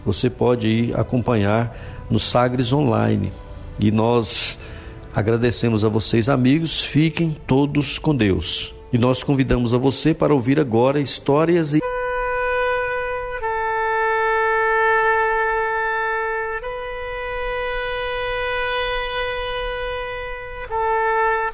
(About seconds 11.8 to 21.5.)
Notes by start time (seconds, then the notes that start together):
11.80 B4
13.41 A4
16.61 B4
20.69 A4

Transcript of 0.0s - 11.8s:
você pode acompanhar no Sagres Online. E nós Agradecemos a vocês, amigos. Fiquem todos com Deus. E nós convidamos a você para ouvir agora histórias e